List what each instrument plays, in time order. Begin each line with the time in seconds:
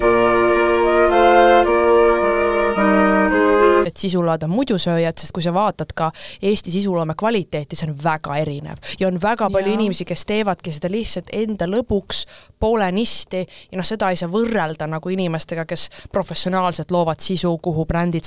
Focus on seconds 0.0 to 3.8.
0.00 bassoon A#2, clarinet F4, violin A#4, flute D5
0.53 bassoon A#3
0.82 flute D#5
1.09 bassoon A3, violin C5, flute F5
1.64 bassoon A#3, violin A#4, flute D5
2.21 bassoon G#3
2.74 bassoon G3, clarinet D#4, flute D#5
3.30 bassoon G#3, violin G#4, flute C5
3.58 clarinet F4